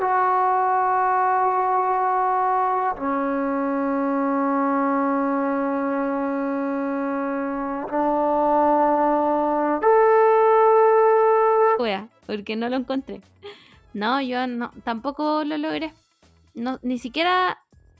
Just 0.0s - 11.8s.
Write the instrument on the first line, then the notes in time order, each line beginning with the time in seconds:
trombone
0.00 F#4
2.96 C#4
7.88 D4
9.81 A4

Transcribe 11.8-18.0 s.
wea? Porque no lo encontré. No, yo no, tampoco lo logré. No, ni siquiera.